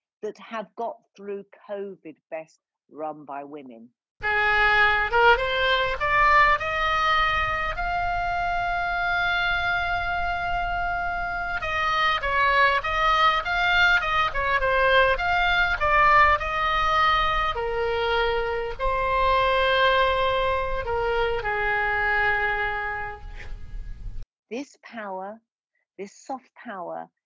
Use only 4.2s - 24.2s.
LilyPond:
\new Staff \with { instrumentName = "oboe" } { \time 4/4 \tempo 4 = 101 gis'4. ais'8 c''4 d''4 | dis''2 f''2~ | f''1~ | f''8 dis''4 cis''4 dis''4 f''8~ |
f''8 dis''8 cis''8 c''4 f''4 d''8~ | d''8 dis''2 ais'4.~ | ais'8 c''2.~ c''8 | ais'4 gis'2. | }